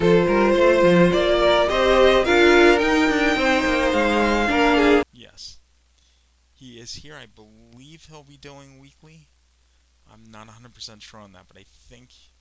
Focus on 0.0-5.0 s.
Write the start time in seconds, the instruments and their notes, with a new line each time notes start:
0.00 cello F3, viola F4, violin A4 C5
0.27 cello G3, violin A#4
0.52 cello A3, violin C5
0.82 cello F3
1.12 cello A#3, violin D5
1.39 violin A#4
1.67 cello C4, viola G4, violin C5 D#5
2.24 cello D4, viola F4, violin A#4 F5
2.78 viola D#4, cello D#4, violin G5
3.09 cello D4
3.36 cello C4, violin C5
3.64 cello A#3
3.92 cello G#3, violin F5
4.47 cello A#3, viola D4, violin A#4
4.77 violin G#4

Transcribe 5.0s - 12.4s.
Yes. He is here. I believe he'll be doing weekly. I'm not 100% sure on that, but I think